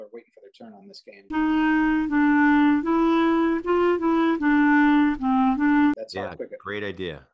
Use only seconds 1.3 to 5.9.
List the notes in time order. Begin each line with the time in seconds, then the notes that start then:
1.30 D#4
2.08 D4
2.82 E4
3.64 F4
3.98 E4
4.38 D4
5.19 C4
5.56 D4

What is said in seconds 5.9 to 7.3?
That's yeah, great idea.